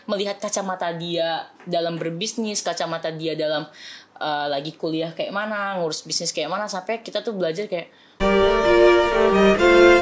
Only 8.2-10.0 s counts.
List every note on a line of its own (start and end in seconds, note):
8.20 8.41 G3
8.20 8.63 G4
8.20 9.56 A#4
8.20 9.33 D5
8.43 8.66 A3
8.64 9.10 A#3
8.64 9.10 F4
9.10 9.32 A3
9.10 9.58 G4
9.32 9.55 G3
9.32 9.56 D#5
9.56 10.01 A3
9.56 10.01 F4
9.56 10.01 C5
9.56 10.01 F5